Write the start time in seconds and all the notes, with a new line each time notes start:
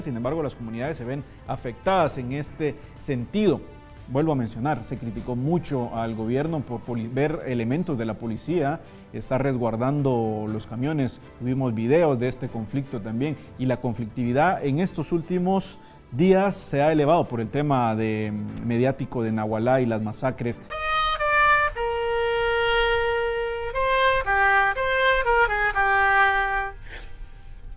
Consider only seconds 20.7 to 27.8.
20.70 D#5
21.19 D5
21.75 A#4
23.73 C5
24.25 G4
24.75 C5
25.24 A#4
25.48 G#4
25.74 G4